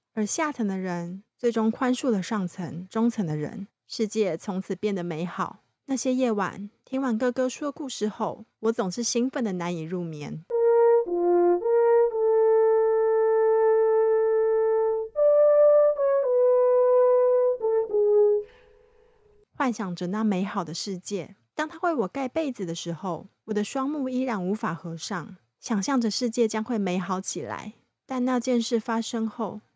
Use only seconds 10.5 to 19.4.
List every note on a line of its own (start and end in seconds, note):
10.50 11.05 A#4
11.06 11.60 F4
11.60 12.11 A#4
12.11 15.11 A4
15.15 15.96 D5
15.96 16.22 C#5
16.22 17.59 B4
17.60 17.88 A4
17.89 18.44 G#4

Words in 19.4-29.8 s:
幻想着那美好的世界。当他为我盖被子的时候，我的双目依然无法合上，想象着世界将会美好起来。但那件事发生后，